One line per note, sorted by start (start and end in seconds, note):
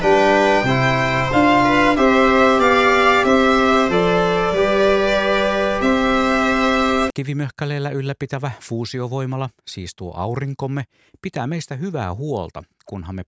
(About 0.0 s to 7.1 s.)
0.00 0.63 G3
0.00 0.65 D4
0.00 0.65 B4
0.00 1.31 G5
0.63 1.27 C3
0.63 1.30 E4
0.63 1.62 C5
1.32 1.97 D4
1.32 1.96 F4
1.32 1.96 F5
1.64 1.96 B4
1.96 2.58 C4
1.96 3.89 G4
1.96 2.59 C5
1.96 2.60 E5
2.58 3.23 B3
2.58 3.24 D5
2.58 3.24 F5
3.24 3.89 C4
3.24 4.53 C5
3.24 3.88 E5
3.89 4.52 F3
3.89 4.54 A4
3.89 5.81 D5
4.52 5.81 G3
4.52 7.10 G4
4.52 5.82 B4
5.81 7.10 C4
5.81 7.10 C5
5.81 7.10 E5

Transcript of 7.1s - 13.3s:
kivimöhkäleellä ylläpitävä fuusiovoimala, siis tuo aurinkomme, pitää meistä hyvää huolta, kunhan me